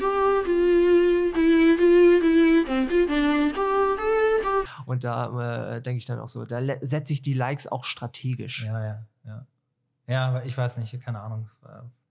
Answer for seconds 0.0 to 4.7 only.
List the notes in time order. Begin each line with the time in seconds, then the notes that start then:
0.00 G4
0.45 F4
1.35 E4
1.77 F4
2.21 E4
2.65 C4
2.90 F4
3.07 D4
3.56 G4
3.97 A4
4.43 G4